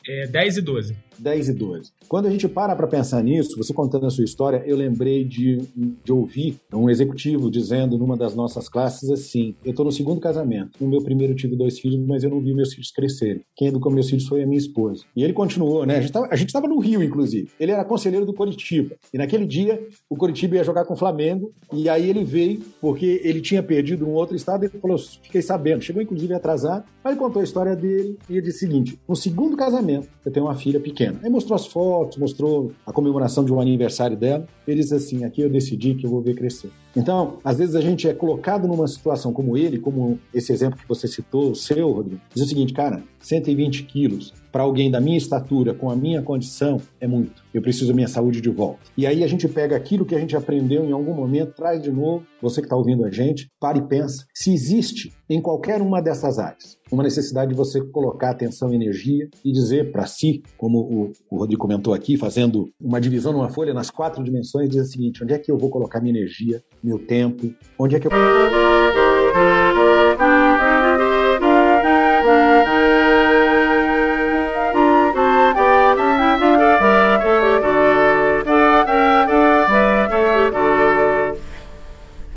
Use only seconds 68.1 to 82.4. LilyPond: <<
  \new Staff \with { instrumentName = "flute" } { \time 4/4 \tempo 4 = 145 dis''4 d''4 c''2 | d''4 g''4 dis''2 | f''4 g''4 f''4 g''4~ | g''2.~ g''8 f''8 |
ais''4 a''4 g''4 a''8 g''8 | f''4 e''4. d''4.~ | d''4 fis''4 g''4 fis''4 | e''2 d''2 | }
  \new Staff \with { instrumentName = "oboe" } { \time 4/4 ais'2. a'4 | ais'4 g'2 c''4 | ais'1~ | ais'1~ |
ais'4 c''4 d''4 e''4~ | e''8 d''4. cis''4 a'4~ | a'4 d''4 e''4 d''4~ | d''4 cis''4 a'2 | }
  \new Staff \with { instrumentName = "clarinet" } { \time 4/4 g'4 f'4 g'4 f'4~ | f'4 d'4 dis'8 f'8 g'4 | f'4 dis'4 d'4 dis'4~ | dis'1 |
f'4 fis'4 g'4. e'8 | f'8 a'8 ais'4 a'8 g'8 fis'4~ | fis'4 a'4 ais'4 a'4 | b'4 a'8 g'8 fis'2 | }
  \new Staff \with { instrumentName = "bassoon" } { \time 4/4 g8 a8 ais4 dis4 f4 | ais4 b4 c'2 | d'4 dis'4 ais4 dis4~ | dis2. dis'4 |
d'4 c'4 b4 cis'4 | d'4 g4 a4 d4~ | d4 d'4 cis'4 d'4 | g4 a4 d2 | }
>>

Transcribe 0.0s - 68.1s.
É 10 e 12. 10 e 12. Quando a gente para para pensar nisso, você contando a sua história, eu lembrei de, de ouvir um executivo dizendo numa das nossas classes assim: Eu estou no segundo casamento. No meu primeiro eu tive dois filhos, mas eu não vi meus filhos crescerem. Quem educou meus filhos foi a minha esposa. E ele continuou, né? A gente estava no Rio, inclusive. Ele era conselheiro do Coritiba. E naquele dia, o Coritiba ia jogar com o Flamengo. E aí ele veio, porque ele tinha perdido um outro estado, ele falou: Fiquei sabendo. Chegou, inclusive, atrasado. Aí ele contou a história dele e ele disse o seguinte: No segundo casamento, eu tenho uma filha pequena. Aí mostrou as fotos, mostrou a comemoração de um aniversário dela. Ele disse assim: Aqui eu decidi que eu vou ver crescer. Então, às vezes a gente é colocado numa situação como ele, como esse exemplo que você citou, o seu, Rodrigo, diz o seguinte, cara, 120 quilos para alguém da minha estatura, com a minha condição, é muito. Eu preciso da minha saúde de volta. E aí a gente pega aquilo que a gente aprendeu em algum momento, traz de novo, você que está ouvindo a gente, para e pensa se existe em qualquer uma dessas áreas uma necessidade de você colocar atenção e energia e dizer para si, como o, o Rodrigo comentou aqui, fazendo uma divisão numa folha nas quatro dimensões, diz o seguinte: onde é que eu vou colocar minha energia, meu tempo, onde é que eu